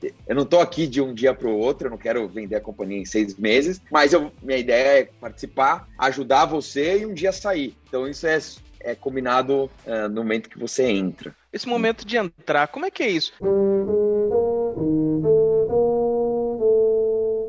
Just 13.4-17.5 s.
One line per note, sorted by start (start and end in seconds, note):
13.41 13.86 G3
13.86 14.30 G#3
14.30 14.75 A#3
14.77 15.22 D#3
15.22 15.68 A3
15.69 16.58 A#3
16.58 17.49 A3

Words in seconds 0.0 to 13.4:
eu não estou aqui de um dia para o outro, eu não quero vender a companhia em seis meses, mas eu, minha ideia é participar, ajudar você e um dia sair. Então isso é, é combinado uh, no momento que você entra. Esse momento de entrar, como é que é isso?